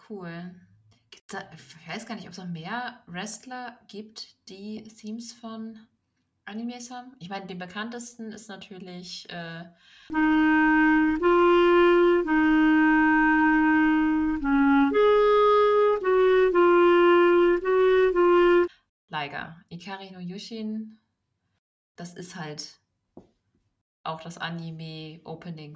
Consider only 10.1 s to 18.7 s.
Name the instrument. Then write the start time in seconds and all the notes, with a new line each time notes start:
clarinet
10.10 D#4
11.20 F4
12.24 D#4
14.39 C#4
14.91 G#4
16.01 F#4
16.51 F4
17.61 F#4
18.12 F4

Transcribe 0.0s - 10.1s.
cool. Da, ich weiß gar nicht, ob es noch mehr Wrestler gibt, die Themes von Animes haben? Ich meine, den bekanntesten ist natürlich äh,